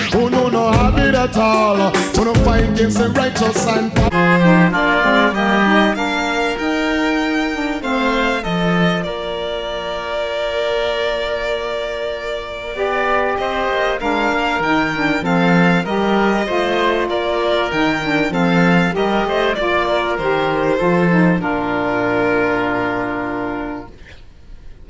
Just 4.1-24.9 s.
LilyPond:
<<
  \new Staff \with { instrumentName = "violin" } { \time 4/4 \tempo 4 = 97 c''4 d''4 dis''4 f''4 | g''2 f''4 dis''4 | d''1~ | d''2. dis''4 |
f''4 g''4 f''4 dis''4~ | dis''4 d''4 g''4 f''4 | dis''4 d''4 c''2 | ais'1 | }
  \new Staff \with { instrumentName = "oboe" } { \time 4/4 gis'8 g'8 f'4 g'4 ais'4~ | ais'2 c''4 a'4 | ais'1~ | ais'2 d''4 c''4 |
ais'2 a'4 ais'4 | c''4 ais'2 a'4 | ais'8 c''8 d''8 ais'4. a'4 | f'1 | }
  \new Staff \with { instrumentName = "saxophone" } { \time 4/4 f'8 dis'8 d'8 c'8 ais8 dis'8 d'4 | dis'4. d'8 c'4 f'4~ | f'1~ | f'2 g'2 |
d'4 dis'8 d'8 c'4 g'4 | f'2 dis'8 d'8 c'4 | g'4 f'4 g'4 f'8 dis'8 | d'1 | }
  \new Staff \with { instrumentName = "cello" } { \time 4/4 f4 ais8 gis8 g4 ais4 | dis'2 a4 f4 | ais1~ | ais2 b4 c'8 ais8 |
gis8 ais8 dis4 f4 g4 | a4 ais4 dis4 f4 | g8 a8 ais4 dis4 f4 | ais,1 | }
>>